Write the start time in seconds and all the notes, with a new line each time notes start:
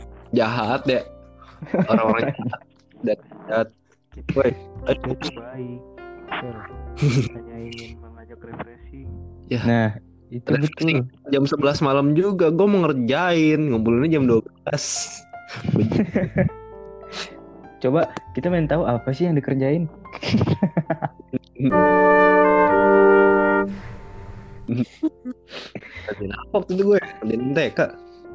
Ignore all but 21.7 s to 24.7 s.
21.70 F#3 D4 A4 D5
22.44 C5
22.69 G3 G4 A#4